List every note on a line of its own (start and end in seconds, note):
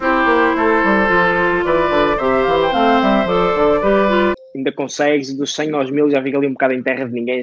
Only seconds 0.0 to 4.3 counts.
0.00 0.25 C4
0.00 1.07 E4
0.00 0.56 G4
0.00 1.64 C5
0.25 0.52 A#3
0.55 0.82 A3
0.55 1.65 A4
0.83 1.09 G3
1.07 1.63 F3
1.07 2.16 F4
1.64 1.90 E3
1.64 2.16 B4
1.64 2.18 D5
1.90 2.17 D3
2.16 2.45 C3
2.16 2.70 G4
2.16 3.80 C5
2.16 2.43 E5
2.43 2.73 E3
2.43 2.57 F5
2.62 2.73 G5
2.70 3.00 A3
2.70 3.25 C4
2.70 3.00 F5
3.01 3.25 G3
3.01 3.27 E5
3.25 3.52 F3
3.25 3.80 A4
3.25 4.34 D5
3.55 3.82 D3
3.81 4.34 G3
3.81 4.08 G4
3.81 4.34 B4
4.08 4.34 F4